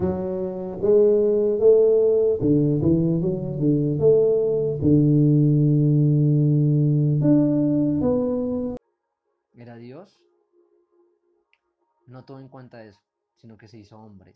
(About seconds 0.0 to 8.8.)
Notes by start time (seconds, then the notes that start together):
0.00 F#3
0.81 G#3
1.59 A3
2.41 D3
2.81 E3
3.21 F#3
3.59 D3
3.99 A3
4.81 D3
7.21 D4
8.01 B3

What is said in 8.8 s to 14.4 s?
Era Dios. No todo en cuenta eso, sino que se hizo hombre.